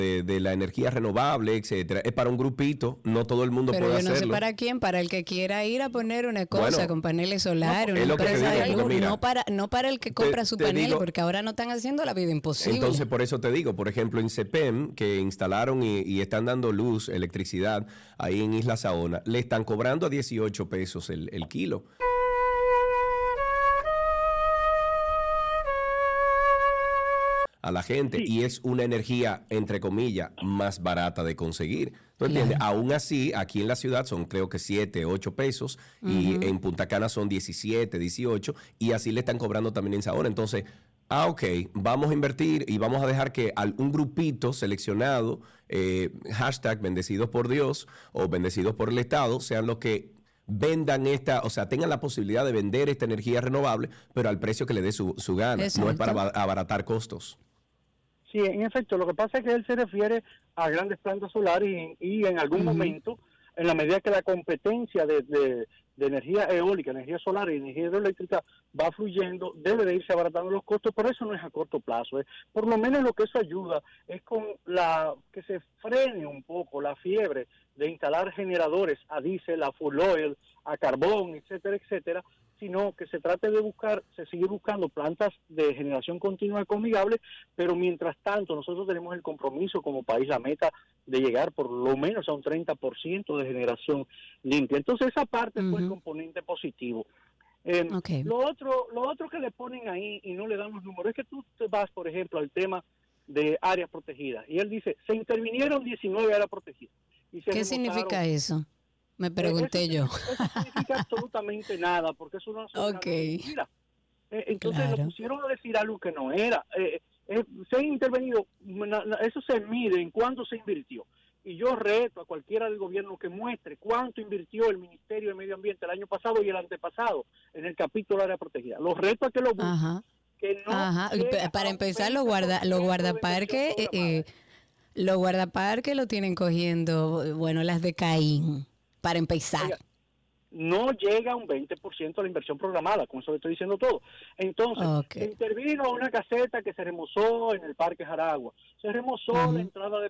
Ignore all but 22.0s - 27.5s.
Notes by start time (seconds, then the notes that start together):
22.00 B4
23.36 C#5
23.83 D#5
25.64 C#5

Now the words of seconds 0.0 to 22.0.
de, de la energía renovable, etcétera, es para un grupito, no todo el mundo Pero puede yo no sé para quién, para el que quiera ir a poner una cosa Bueno, con paneles solares, mira, no para no para el que compra su te panel, digo- porque ahora no están haciendo la vida imposible. Entonces, por eso te digo, por ejemplo, en CEPEM, que instalaron y, y están dando luz, electricidad, ahí en Isla Saona, le están cobrando a 18 pesos el, el kilo